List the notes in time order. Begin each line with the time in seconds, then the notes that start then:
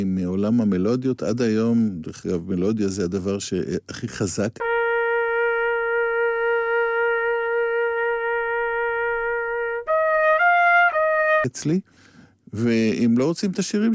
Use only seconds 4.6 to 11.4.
4.60 A#4
9.87 D#5
10.38 F5
10.92 D#5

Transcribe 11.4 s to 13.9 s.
אצלי, ואם לא רוצים את השירים